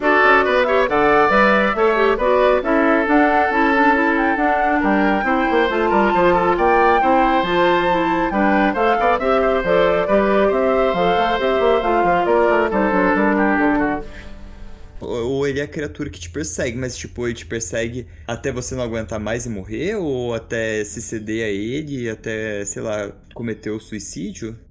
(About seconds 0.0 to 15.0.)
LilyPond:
<<
  \new Staff \with { instrumentName = "flute" } { \time 4/4 \tempo 4 = 137 d''4. e''8 fis''4 e''4~ | e''4 d''4 e''4 fis''4 | a''4. g''8 fis''4 g''4~ | g''4 a''2 g''4~ |
g''4 a''2 g''4 | f''4 e''4 d''2 | e''4 f''4 e''4 f''4 | d''4 c''4 ais'4 a'4 | }
  \new Staff \with { instrumentName = "oboe" } { \time 4/4 a'4 b'8 cis''8 d''2 | cis''4 b'4 a'2~ | a'2. ais'4 | c''4. ais'8 c''8 a'8 d''4 |
c''2. b'4 | c''8 d''8 e''8 c''4. b'4 | c''1 | ais'4 a'4. g'4 fis'8 | }
  \new Staff \with { instrumentName = "clarinet" } { \time 4/4 fis'4. g'8 a'4 b'4 | a'8 g'8 fis'4 e'4 d'4 | e'8 d'8 e'4 d'2 | e'4 f'2. |
e'4 f'4 e'4 d'4 | a'4 g'4 a'4 g'4~ | g'4 a'4 g'4 f'4~ | f'4 dis'8 d'2~ d'8 | }
  \new Staff \with { instrumentName = "bassoon" } { \time 4/4 d'8 cis'8 b4 d4 g4 | a4 b4 cis'4 d'4 | cis'2 d'4 g4 | c'8 ais8 a8 g8 f4 ais4 |
c'4 f2 g4 | a8 b8 c'4 f4 g4 | c'4 f8 a8 c'8 ais8 a8 f8 | ais8 a8 g8 fis8 g4 d4 | }
>>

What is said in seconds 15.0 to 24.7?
Ou ele é a criatura que te persegue, mas tipo, ele te persegue até você não aguentar mais e morrer? Ou até se ceder a ele, até, sei lá, cometer o suicídio?